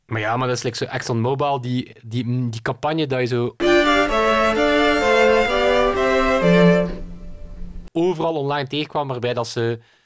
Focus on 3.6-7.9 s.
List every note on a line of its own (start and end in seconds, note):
3.60 4.09 D4
3.60 3.83 F4
3.60 4.07 D5
3.60 3.85 G5
3.85 4.08 G4
3.85 4.08 F5
4.08 4.55 A3
4.08 5.48 A4
4.08 4.54 C#5
4.08 4.55 E5
4.55 5.01 D4
4.55 5.00 D5
4.55 5.94 F5
5.00 5.45 A3
5.00 5.47 C5
5.45 5.92 B3
5.45 6.40 G4
5.45 5.94 D5
5.94 6.41 C4
5.94 6.87 C5
5.94 6.41 E5
6.40 6.87 F3
6.40 6.87 A4
6.40 6.88 D5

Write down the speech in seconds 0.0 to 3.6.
Maar ja, maar dat is like zo ExxonMobil, die, die, die campagne dat je zo